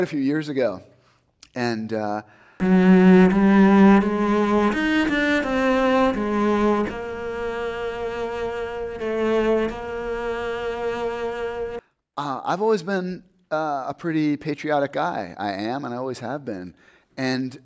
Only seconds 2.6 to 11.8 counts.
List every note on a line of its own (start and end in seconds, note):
2.60 3.31 F#3
3.31 4.01 G3
4.01 4.72 G#3
4.72 5.08 D#4
5.08 5.43 D4
5.43 6.14 C4
6.14 6.85 G#3
6.89 8.99 A#3
8.99 9.69 A3
9.69 11.79 A#3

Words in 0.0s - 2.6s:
a few years ago. And uh,